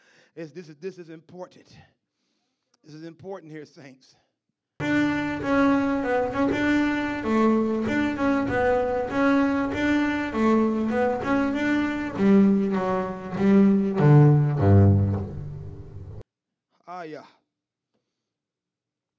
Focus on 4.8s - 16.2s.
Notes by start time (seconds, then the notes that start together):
4.80 D4
5.42 C#4
6.03 B3
6.33 C#4
6.51 D4
7.24 A3
7.88 D4
8.16 C#4
8.48 B3
9.10 C#4
9.73 D4
10.33 A3
10.90 B3
11.23 C#4
11.53 D4
12.16 G3
12.75 F#3
13.37 G3
13.99 D3
14.58 G2